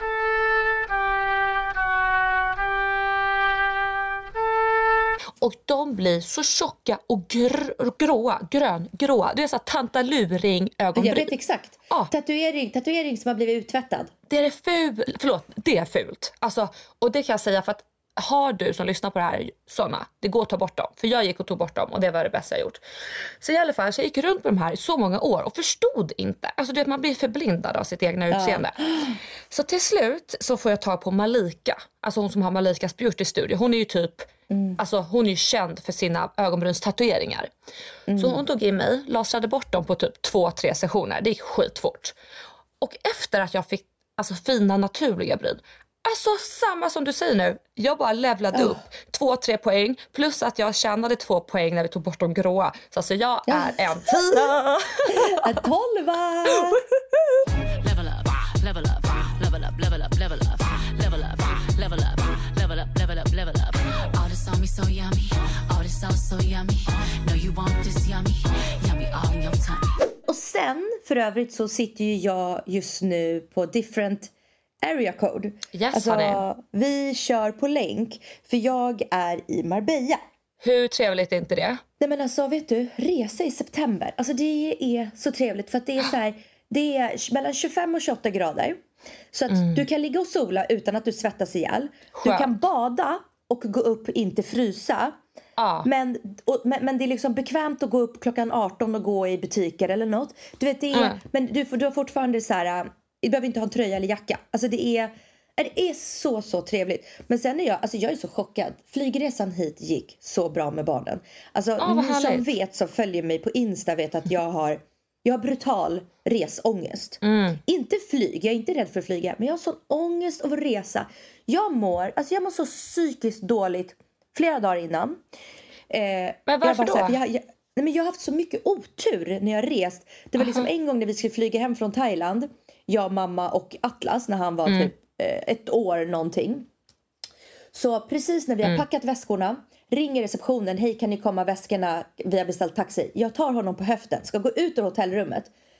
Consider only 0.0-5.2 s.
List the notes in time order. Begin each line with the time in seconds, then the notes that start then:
0.00 A4
0.88 G4
1.74 F#4
2.56 G4
4.34 A4